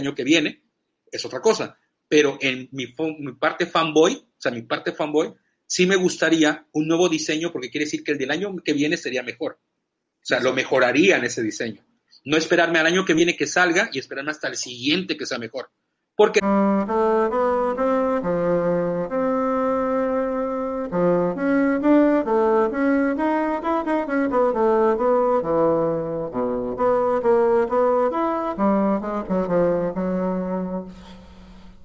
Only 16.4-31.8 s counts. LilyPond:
\new Staff \with { instrumentName = "bassoon" } { \time 4/4 \tempo 4 = 133 g4 a4 b4 c'4 | f2 c'2~ | c'2 f4 cis'4 | d'4 a4 cis'4 dis'4 |
e'8 dis'8 cis'8 b8 a4 b4 | e2 b,4 b4 | ais4 b4 e'4 g4 | gis8 fis8 f4 fis2 | }